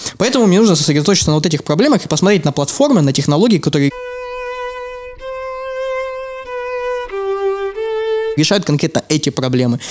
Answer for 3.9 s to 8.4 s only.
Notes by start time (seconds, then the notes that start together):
3.90 B4
5.19 C5
6.45 B4
7.10 G4
7.74 A4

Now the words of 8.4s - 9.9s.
решают конкретно эти проблемы.